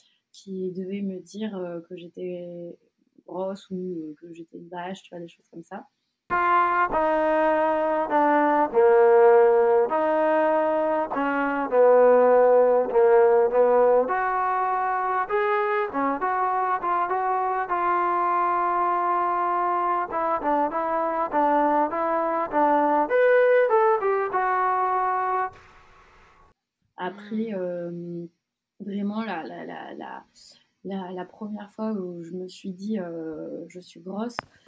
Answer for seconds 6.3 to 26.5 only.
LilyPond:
\new Staff \with { instrumentName = "trombone" } { \time 4/4 \tempo 4 = 100 f'4 dis'2 d'4 | ais2 dis'2 | cis'4 b2 ais4 | b4 fis'2 gis'4 |
cis'8 fis'4 f'8 fis'4 f'4~ | f'2. e'8 d'8 | e'4 d'4 e'4 d'4 | b'4 a'8 g'8 fis'2 | }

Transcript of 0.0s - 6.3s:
qui devaient me dire que j'étais grosse ou euh, que j'étais une vache, tu vois, des choses comme ça.